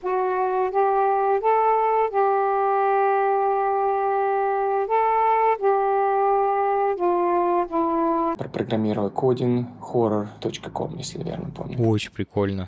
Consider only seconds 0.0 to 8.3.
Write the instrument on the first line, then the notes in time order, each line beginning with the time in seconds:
saxophone
0.02 F#4
0.70 G4
1.40 A4
2.10 G4
4.87 A4
5.58 G4
6.95 F4
7.67 E4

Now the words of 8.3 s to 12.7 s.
про программирование codinghorror.com, если верно помню. Очень прикольно.